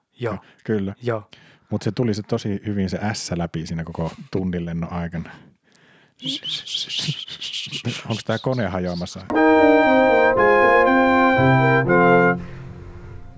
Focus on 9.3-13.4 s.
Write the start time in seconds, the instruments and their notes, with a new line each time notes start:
9.30 tuba D#4, trombone D#4, horn A#4, trumpet G5
9.59 tuba D4
9.84 tuba C4, horn C5
10.09 tuba A#3
10.36 tuba G#3, trombone F4, trumpet G#5
10.62 tuba A#3
10.85 tuba C4, trumpet G5
11.35 tuba C3, trombone E4
11.59 horn A#4
11.85 tuba F3, trombone C4, horn A4, trumpet F5